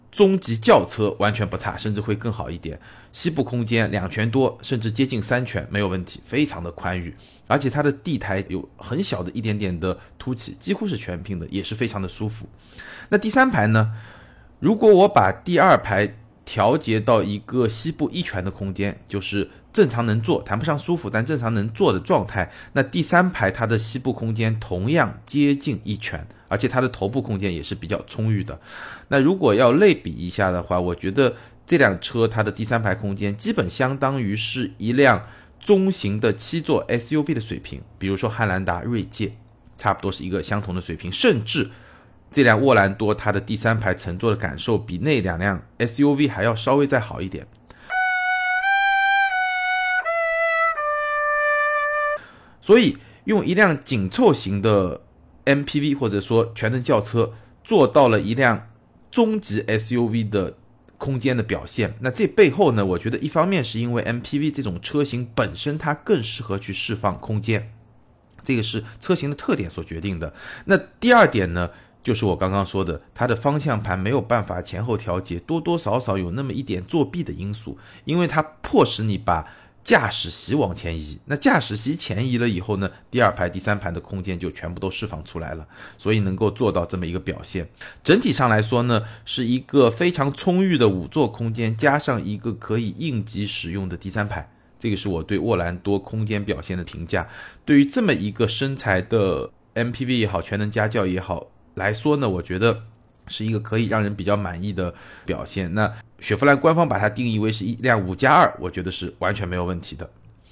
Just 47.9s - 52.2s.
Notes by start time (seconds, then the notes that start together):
47.90 F#5
48.62 G5
49.30 F#5
50.04 E5
50.76 D5